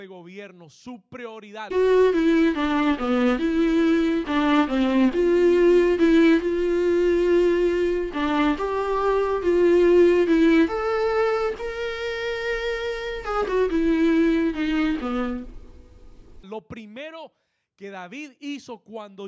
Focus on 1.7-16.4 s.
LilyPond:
\new Staff \with { instrumentName = "viola" } { \time 4/4 \tempo 4 = 140 fis'4 e'4 d'4 b4 | e'2 d'4 c'4 | f'2 e'4 f'4~ | f'2. d'4 |
g'2 f'2 | e'4 a'2 ais'4~ | ais'2. gis'8 fis'8 | e'2 dis'4 b4 | }